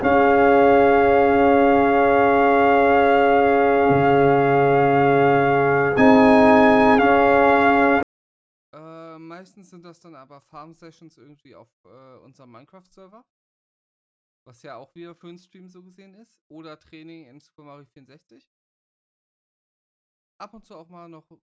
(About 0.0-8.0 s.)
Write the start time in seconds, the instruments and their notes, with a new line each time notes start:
0.00 trombone C#4, tuba C#4, horn G#4, trumpet F5
3.89 tuba C#3
5.96 tuba C4, trombone D#4, trumpet G#5
6.98 trombone C#4, tuba C#4, trumpet F5